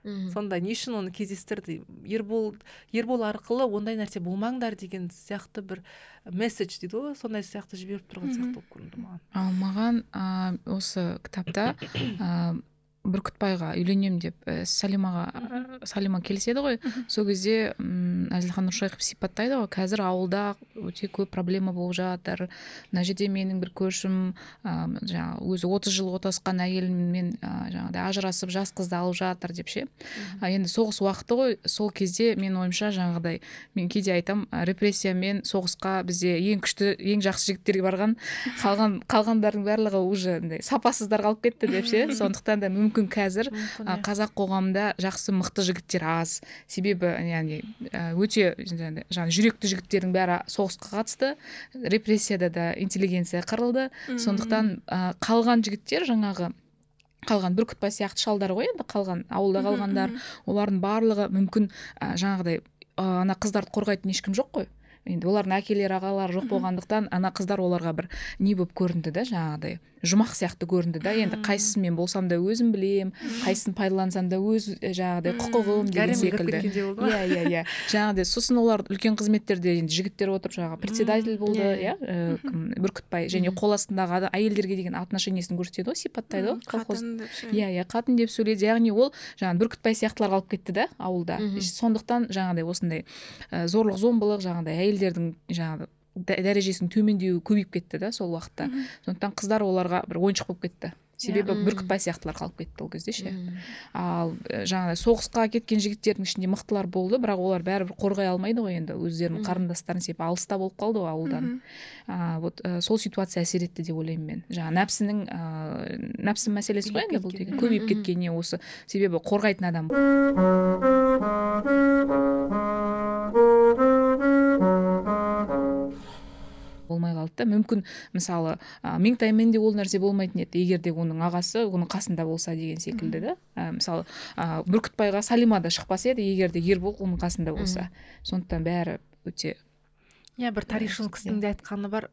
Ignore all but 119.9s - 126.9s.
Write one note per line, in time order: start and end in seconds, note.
119.90 120.33 C#4
120.35 120.78 F#3
120.81 121.19 C4
121.19 121.62 G#3
121.63 122.06 C#4
122.07 122.49 C#3
122.49 123.33 G#3
123.33 123.75 A#3
123.76 124.17 C4
124.17 124.59 C#4
124.59 125.01 F#3
125.05 125.46 G#3
125.46 125.89 C#3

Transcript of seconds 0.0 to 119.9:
сонда не үшін оны кездестірді? Ербол ербол арқылы ондай нәрсе болмаңдар деген сияқты бір месседж дейді ғой сондай сияқты жіберіп тұрған сияқты болып көрінді маған. Ал маған ә, осы кітапта ә, бүркітбайға үйленем деп ә, салимаға салима келіседі ғой. Сол кезде әзілхан нұршайықов сипаттайды ғой. Қазір ауылда өте көп проблема болып жатыр. Мына жерде менің бір көршім ә, жаңағы өзі 30 жыл отасқан әйелімен ә, жаңағыдай ажырасып жас қызды алып жатыр деп ше. А енді соғыс уақыты ғой. Сол кезде менің ойымша жаңағыдай мен кейде айтам репрессия мен соғысқа бізде ең күшті ең жақсы жігіттер барған қалған қалғандардың барлығы уже андай сапасыздар қалып кетті деп ше. Сондықтан да мүмкін қазір мүмкін, а, иә. қазақ қоғамында жақсы мықты жігіттер аз. Себебі яғни өте жаңағы жүректі жігіттердің бәрі соғысқа қатысты репрессияда да интеллигенция қырылды. Сондықтан ә, қалған жігіттер жаңағы қалған бүркітбай сияқты шалдар ғой енді қалған ауылда қалғандар олардың барлығы мүмкін ә, жаңағыдай ана қыздарды қорғайтын ешкім жоқ қой. Енді олардың әкелері ағалары жоқ болғандықтан ана қыздар оларға бір не болып көрінді да жаңағыдай. Жұмақ сияқты көрінді да. Енді қайсысын мен болсам да өзім білем қайсысын пайдалансам да өз ә, жаңағыдай құқығым деген секілді. иә иә иә. Жаңағыдай сосын олар үлкен қызметтерде енді жігіттер отырып жаңағы председатель болды Иә. иә ә, кім, бүркітбай және қол астындағы әйелдерге деген отношениесін көрсетеді ғой сипаттайды ғой колхоз. Сөйлейді. иә иә қатын деп сөйледі яғни ол жаңағы бүркітбай сияқтылар қалып кетті да ауылда. Сондықтан жаңағыдай осындай ә, зорлық зомбылық жаңағыдай әйелдердің жаңағы дә- дәрежесінің төмендеуі көбейіп кетті да сол уақытта. Сондықтан қыздар оларға бір ойыншық болып кетті. Себебі Иә. бүркітбай сияқтылар қалып кетті ол кезде ше. Ал ә, жаңағыдай соғысқа кеткен жігіттердің ішінде мықтылар болды бірақ олар бәрібір қорғай алмайды ғой енді өздерінің қарындастарын себебі алыста болып қалды ғой ауылдан. А, вот ә, сол ситуация әсер етті деп ойлаймын мен. Жаңағы нәпсінің ә, нәпсі мәселесі ғой енді бұл деген көбейіп кеткеніне осы себебі қорғайтын адам